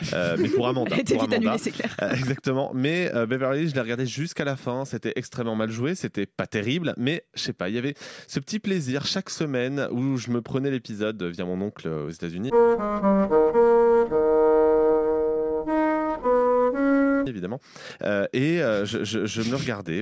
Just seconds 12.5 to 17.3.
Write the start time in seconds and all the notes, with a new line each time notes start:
12.50 A#3
12.77 G#3
13.00 G3
13.29 D#3
13.52 A#3
14.09 D#3
15.65 D#4
16.22 B3
16.71 C#4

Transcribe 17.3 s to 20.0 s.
évidemment, Euh, et euh, je, je, je me regardais.